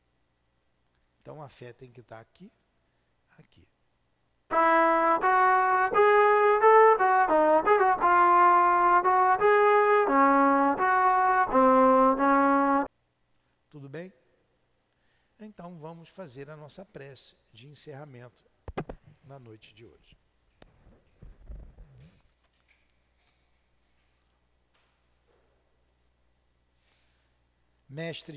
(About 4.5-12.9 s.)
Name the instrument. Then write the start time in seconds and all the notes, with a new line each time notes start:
trombone
4.51 E4
5.22 F#4
5.94 G#4
6.61 A4
6.98 F#4
7.28 D#4
7.66 G#4
7.79 F#4
8.01 F4
9.04 F#4
9.39 G#4
10.07 C#4
10.78 F#4
11.51 C4
12.16 C#4